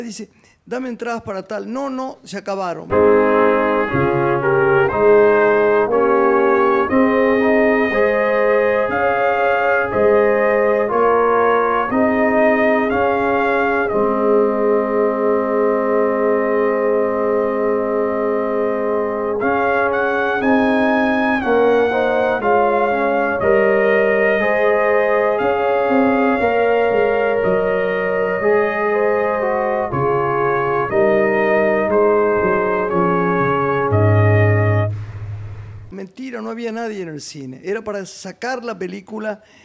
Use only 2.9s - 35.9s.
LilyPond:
<<
  \new Staff \with { instrumentName = "trumpet" } { \time 4/4 \tempo 4 = 60 gis'4. ais'8 c''4 cis''4 | dis''2 f''4 dis''4 | cis''4 dis''4 f''4 dis''4~ | dis''1~ |
dis''8 f''8 fis''8 gis''4 fis''4 f''8~ | f''8 dis''2 f''4.~ | f''8 dis''2~ dis''8 cis''4 | dis''4 c''4 cis''4 dis''4 | }
  \new Staff \with { instrumentName = "horn" } { \time 4/4 dis'4 f'8 g'8 gis'4 g'4 | gis'4 c''4 cis''4 c''4 | ais'4 gis'2.~ | gis'1~ |
gis'2~ gis'8 ais'8 c''8 cis''8~ | cis''4. c''4 cis''4.~ | cis''2 c''4 gis'4 | ais'4 gis'2. | }
  \new Staff \with { instrumentName = "trombone" } { \time 4/4 c'4 cis'4 dis'4 cis'4 | c'8 dis'8 gis'2. | f'4 dis'4 cis'4 c'4~ | c'1~ |
c'8 cis'4 dis'4 cis'8 dis'8 f'8 | cis'8 ais'4 gis'2 ais'8~ | ais'4. gis'4 fis'8 f'4 | dis'2 cis'2 | }
  \new Staff \with { instrumentName = "tuba" } { \time 4/4 gis4 cis4 gis4 ais4 | c'4 gis4 cis'4 gis4 | ais4 c'4 cis'4 gis4~ | gis1~ |
gis8 cis'4 c'4 ais4 gis8~ | gis8 g4 gis4 cis'8 c'8 ais8 | gis8 fis4 gis4. cis4 | g4 gis8 fis8 f8 cis8 gis,4 | }
>>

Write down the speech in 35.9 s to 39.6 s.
Mentira, no había nadie en el cine. Era para sacar la película